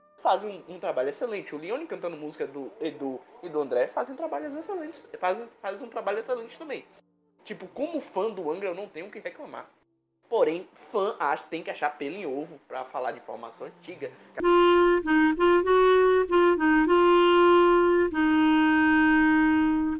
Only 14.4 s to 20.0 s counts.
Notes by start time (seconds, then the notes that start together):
14.40 F4
15.02 D#4
15.37 F4
15.63 F#4
16.28 F4
16.56 D#4
16.86 F4
18.11 D#4